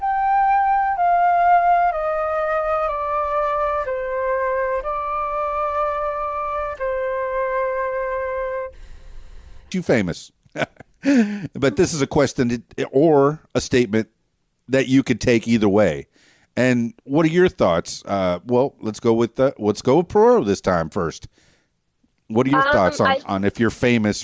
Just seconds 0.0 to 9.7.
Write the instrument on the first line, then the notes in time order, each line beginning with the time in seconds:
flute
0.00 G5
0.96 F5
1.92 D#5
2.88 D5
3.85 C5
4.83 D5
6.78 C5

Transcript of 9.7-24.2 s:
you famous? but this is a question or a statement that you could take either way. And what are your thoughts? Uh, well, let's go with the, let's go with Peroro this time first. What are your Um, thoughts on, I- on if you're famous